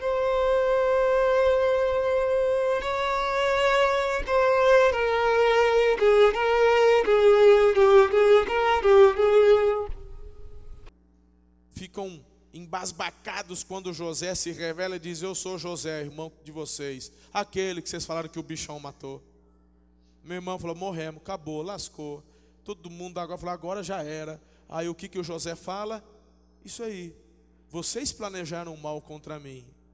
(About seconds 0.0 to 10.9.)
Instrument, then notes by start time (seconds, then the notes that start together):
violin
0.00 C5
2.81 C#5
4.26 C5
4.92 A#4
5.99 G#4
6.33 A#4
7.05 G#4
7.75 G4
8.11 G#4
8.48 A#4
8.82 G4
9.16 G#4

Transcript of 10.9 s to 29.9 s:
ficam embasbacados quando José se revela e diz: Eu sou José, irmão de vocês, aquele que vocês falaram que o bichão matou. Meu irmão falou: Morremos, acabou, lascou. Todo mundo agora falou: Agora já era. Aí o que, que o José fala? Isso aí. Vocês planejaram mal contra mim.